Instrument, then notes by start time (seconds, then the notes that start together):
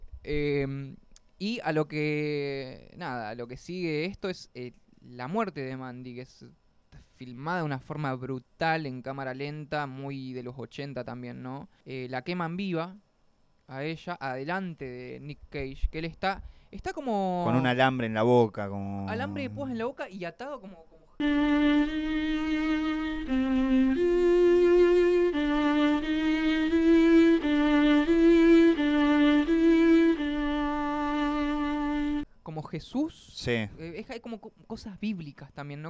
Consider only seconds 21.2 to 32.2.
viola
21.20 D4
21.86 D#4
23.27 C4
23.95 F4
25.33 D4
26.02 D#4
26.70 E4
27.42 D4
28.06 E4
28.76 D4
29.47 E4
30.17 D4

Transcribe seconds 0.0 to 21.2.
Eh, y a lo que. Nada, a lo que sigue esto es eh, la muerte de Mandy, que es filmada de una forma brutal en cámara lenta, muy de los 80 también, ¿no? Eh, la queman viva a ella, adelante de Nick Cage, que él está. Está como. Con un alambre en la boca, como. alambre de púas en la boca y atado como, como,